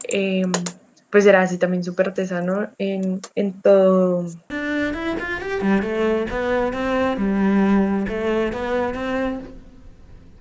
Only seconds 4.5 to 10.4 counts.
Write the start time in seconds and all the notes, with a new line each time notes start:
4.50 D4
4.94 E4
5.19 F4
5.41 G4
5.61 G3
5.82 A3
6.30 B3
6.73 C4
7.17 G3
8.08 A3
8.52 B3
8.94 C4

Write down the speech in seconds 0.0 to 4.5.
em, pues era así también súper artesano en, en todo,